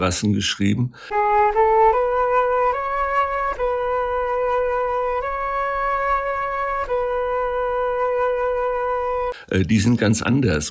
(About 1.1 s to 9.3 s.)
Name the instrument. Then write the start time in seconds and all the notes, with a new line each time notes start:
flute
1.10 G#4
1.54 A4
1.92 B4
2.72 C#5
3.57 B4
5.21 C#5
6.87 B4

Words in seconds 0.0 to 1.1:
Rassen geschrieben.